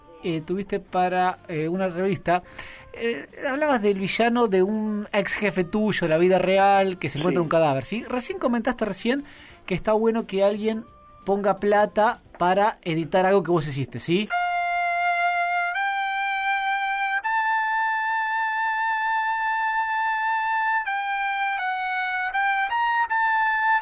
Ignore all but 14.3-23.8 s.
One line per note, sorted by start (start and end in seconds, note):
14.30 15.74 F5
15.74 17.20 G5
17.23 20.85 A5
20.85 21.58 G5
21.58 22.31 F#5
22.33 22.69 G5
22.69 23.06 A#5
23.09 23.81 A5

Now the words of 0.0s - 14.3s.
eh, tuviste para eh, una revista, hablabas del villano de un ex jefe tuyo, de la vida real, que se encuentra un cadáver. ¿sí? Recién comentaste recién que está bueno que alguien ponga plata para editar algo que vos hiciste, ¿sí?